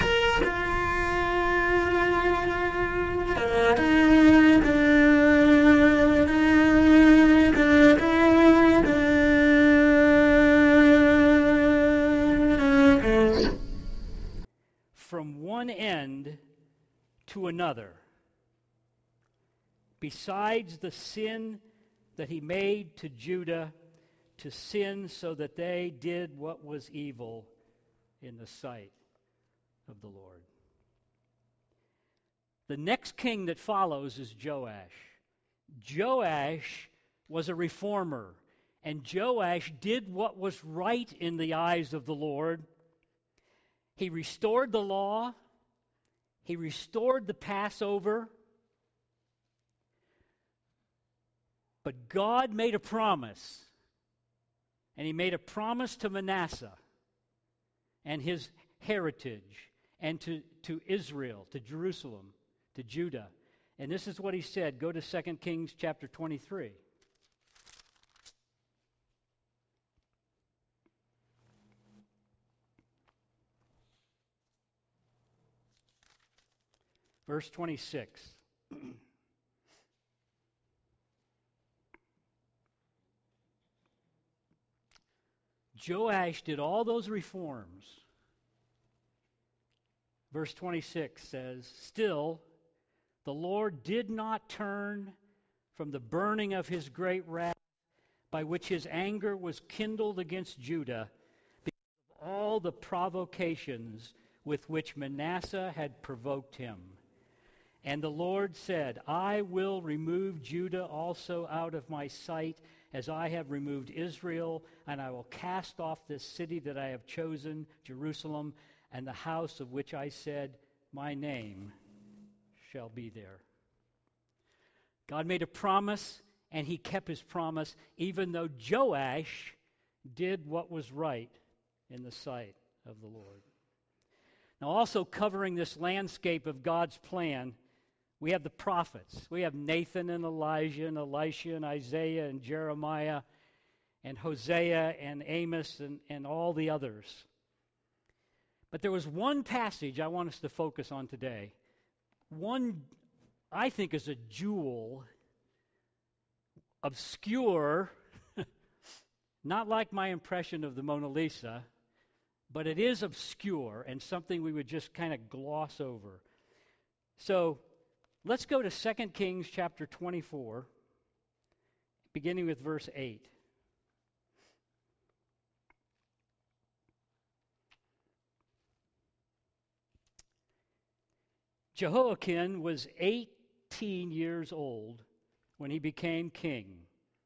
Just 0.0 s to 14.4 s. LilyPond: \new Staff \with { instrumentName = "cello" } { \time 4/4 \tempo 4 = 143 ais'4 f'2.~ | f'1 | ais4 dis'2 d'4~ | d'2. dis'4~ |
dis'2 d'4 e'4~ | e'4 d'2.~ | d'1~ | d'2 cis'4 a4 | }